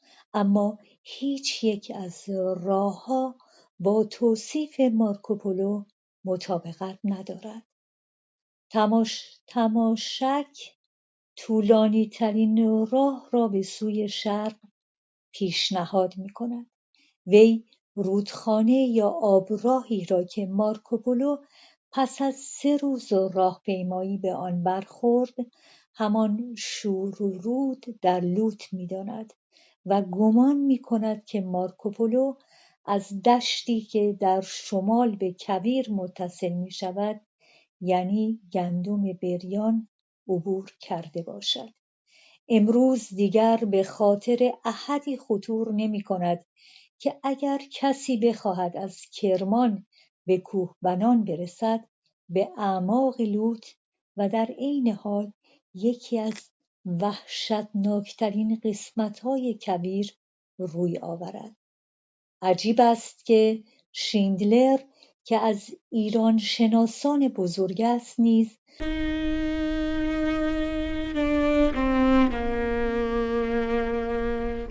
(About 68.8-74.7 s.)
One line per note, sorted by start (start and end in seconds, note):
68.80 71.14 D#4
71.14 71.73 D4
71.74 72.30 C4
72.30 74.66 A#3